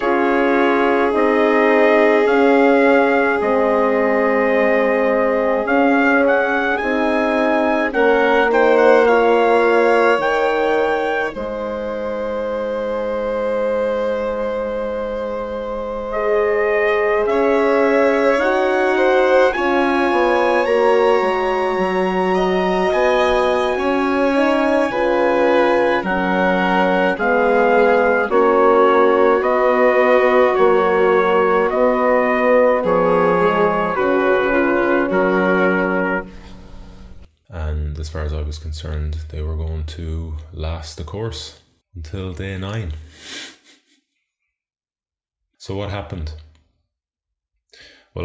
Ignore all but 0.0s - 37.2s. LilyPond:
<<
  \new Staff \with { instrumentName = "trumpet" } { \time 4/4 \tempo 4 = 53 cis''4 dis''4 f''4 dis''4~ | dis''4 f''8 fis''8 gis''4 fis''8 g''16 fis''16 | f''4 g''4 gis''2~ | gis''2~ gis''16 dis''4 e''8.~ |
e''16 fis''4 gis''4 ais''4.~ ais''16~ | ais''16 gis''2~ gis''8. fis''4 | f''4 cis''4 dis''4 cis''4 | dis''4 cis''4 b'4 ais'4 | }
  \new Staff \with { instrumentName = "violin" } { \time 4/4 gis'1~ | gis'2. ais'8 c''8 | cis''2 c''2~ | c''2.~ c''16 cis''8.~ |
cis''8. c''8 cis''2~ cis''8 dis''16~ | dis''4 cis''4 b'4 ais'4 | gis'4 fis'2.~ | fis'4 gis'4 fis'8 f'8 fis'4 | }
  \new Staff \with { instrumentName = "horn" } { \time 4/4 f'4 dis'4 cis'4 c'4~ | c'4 cis'4 dis'4 cis'8 dis'8 | f'4 dis'2.~ | dis'2~ dis'16 gis'4.~ gis'16~ |
gis'16 fis'4 f'4 fis'4.~ fis'16~ | fis'4. dis'8 f'4 cis'4 | b4 cis'4 b4 fis4 | b4. gis8 cis'2 | }
  \new Staff \with { instrumentName = "bassoon" } { \time 4/4 cis'4 c'4 cis'4 gis4~ | gis4 cis'4 c'4 ais4~ | ais4 dis4 gis2~ | gis2.~ gis16 cis'8.~ |
cis'16 dis'4 cis'8 b8 ais8 gis8 fis8.~ | fis16 b8. cis'4 cis4 fis4 | gis4 ais4 b4 ais4 | b4 f4 cis4 fis4 | }
>>